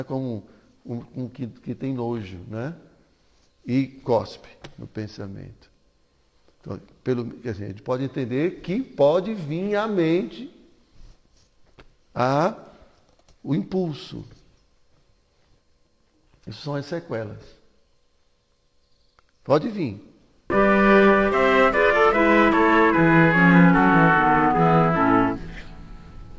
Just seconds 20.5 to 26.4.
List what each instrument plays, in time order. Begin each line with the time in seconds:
20.50 cello G3, clarinet G4, oboe B4, trumpet D5
21.31 cello C4, oboe C5, trumpet E5
21.72 cello F4, clarinet G#4, oboe B4, trumpet D5
21.94 oboe A4, clarinet A4
22.11 cello G#3, clarinet E4, oboe B4, trumpet E5
22.51 cello A3, oboe A4, trumpet C#5
22.92 cello E3, oboe G#4, trumpet B4
23.32 cello F3, clarinet C#4, trumpet C#5
23.53 trumpet B4
23.72 cello F#3, oboe F#4, trumpet A4
23.93 cello E3
24.15 cello D#3, clarinet B3
24.53 cello E3, oboe E4, trumpet G#4
24.93 cello A2, clarinet C#4, trumpet A4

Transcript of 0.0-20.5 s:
como um, um que, que tem nojo, né? E cospe no pensamento. Então, pelo, quer dizer, a gente pode entender que pode vir à mente a, o impulso. Isso são as sequelas. Pode vir.